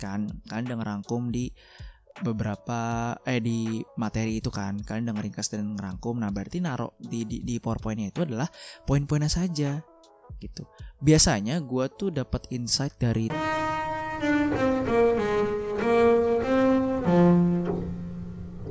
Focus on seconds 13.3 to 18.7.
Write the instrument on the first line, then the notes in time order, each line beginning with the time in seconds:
double bass
13.30 D#4
14.20 D4
14.55 C4
14.87 A#3
15.18 G#3
15.81 A#3
16.42 C4
17.05 F3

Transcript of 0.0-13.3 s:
kan, kalian udah ngerangkum di beberapa eh di materi itu kan. Kalian udah ngeringkas dan ngerangkum. Nah berarti naruh di di, di powerpointnya itu adalah poin-poinnya saja. Gitu. Biasanya gue tuh dapat insight dari